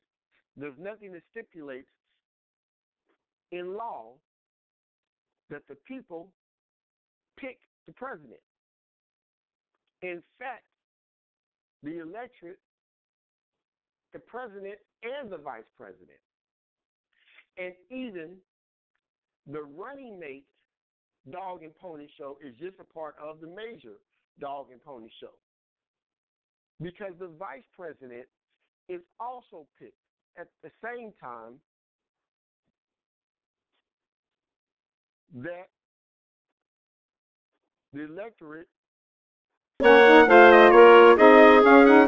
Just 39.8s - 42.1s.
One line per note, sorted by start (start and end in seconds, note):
39.80 40.27 A#3
39.80 40.03 C#4
39.80 40.25 C#5
39.80 40.29 F#5
40.05 40.26 D#4
40.26 40.71 A3
40.26 41.17 F4
40.26 40.73 C5
40.26 40.51 F5
40.51 40.71 D#5
40.71 41.17 A#3
40.71 41.16 A#4
40.71 41.16 C#5
41.16 41.63 C4
41.16 41.61 D#4
41.16 42.07 G#4
41.16 41.62 D#5
41.61 41.84 C#4
41.61 42.07 C#4
41.61 41.85 F5
41.85 42.07 D#4
41.85 42.07 F#5